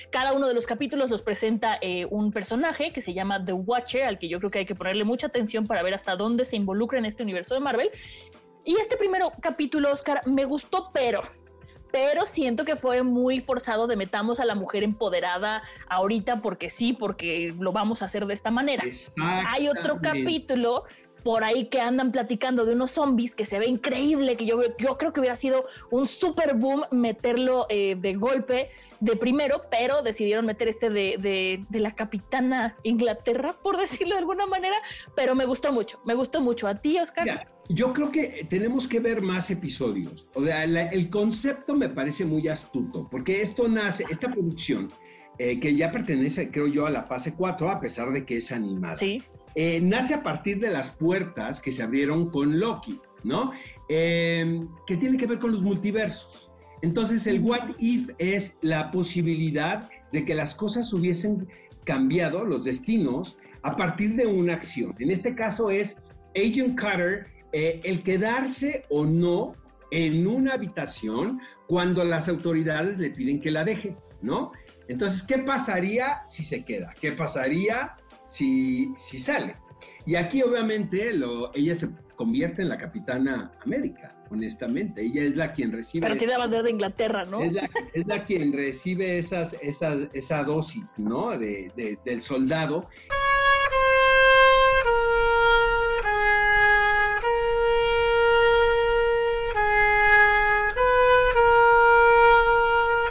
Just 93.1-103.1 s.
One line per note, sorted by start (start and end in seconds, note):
93.10 93.69 C#5
93.71 94.84 C5
94.84 96.02 A#4
96.03 97.21 G#4
97.22 99.54 A#4
99.54 100.71 G#4
100.76 101.34 B4
101.34 103.10 A#4